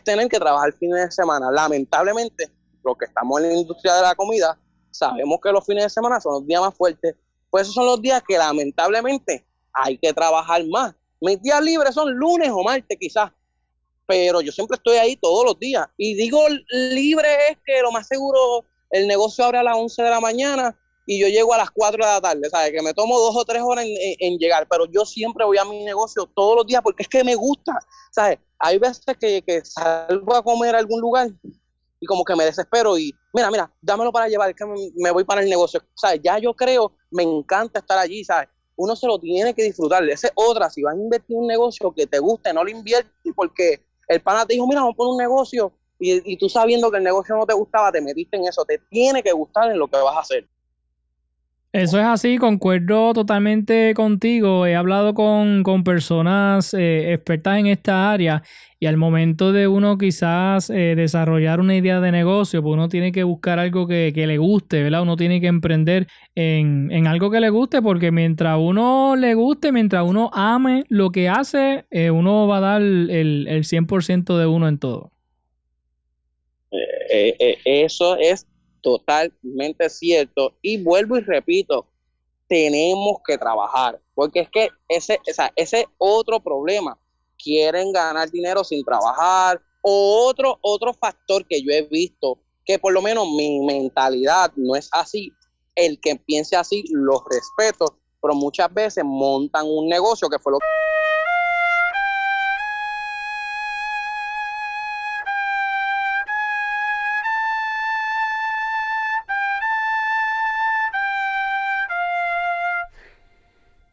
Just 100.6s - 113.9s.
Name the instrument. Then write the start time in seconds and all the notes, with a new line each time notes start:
trumpet
100.60 D#5
101.25 F5
101.93 G5
102.57 G#5
105.25 G5
106.26 G#5
107.23 A5
109.28 G5
109.60 A5
110.92 G5
111.88 F5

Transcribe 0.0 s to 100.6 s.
tener que trabajar fines de semana. Lamentablemente, los que estamos en la industria de la comida, sabemos que los fines de semana son los días más fuertes, pues esos son los días que lamentablemente hay que trabajar más. Mis días libres son lunes o martes quizás, pero yo siempre estoy ahí todos los días. Y digo libre es que lo más seguro el negocio abre a las 11 de la mañana y yo llego a las 4 de la tarde, ¿sabes? Que me tomo dos o tres horas en, llegar, pero yo siempre voy a mi negocio todos los días porque es que me gusta, ¿sabes? Hay veces que, que salgo a comer a algún lugar y como que me desespero y, mira, mira, dámelo para llevar, es que me, voy para el negocio, ¿sabes? Ya yo creo, me encanta estar allí, ¿sabes? Uno se lo tiene que disfrutar. Esa es otra, si vas a invertir un negocio que te guste, no lo inviertes porque el pana te dijo, mira, vamos a poner un negocio y, tú sabiendo que el negocio no te gustaba, te metiste en eso, te tiene que gustar en lo que vas a hacer. Eso es así, concuerdo totalmente contigo. He hablado con, personas eh, expertas en esta área y al momento de uno quizás eh, desarrollar una idea de negocio, pues uno tiene que buscar algo que, le guste, ¿verdad? Uno tiene que emprender en, algo que le guste porque mientras uno le guste, mientras uno ame lo que hace, eh, uno va a dar el, el 100% de uno en todo. Eso es totalmente cierto. Y vuelvo y repito, tenemos que trabajar, porque es que ese, ese otro problema. Quieren ganar dinero sin trabajar. O otro, otro factor que yo he visto, que por lo menos mi mentalidad no es así, el que piense así, los respeto, pero muchas veces montan un negocio, que fue lo